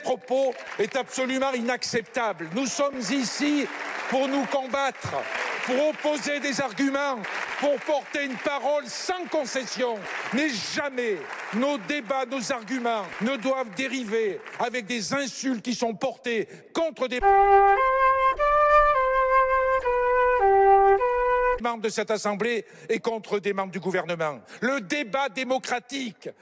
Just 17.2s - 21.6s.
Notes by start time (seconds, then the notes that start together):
17.21 G4
17.76 C5
18.38 D5
18.93 C5
19.83 B4
20.39 G4
20.98 B4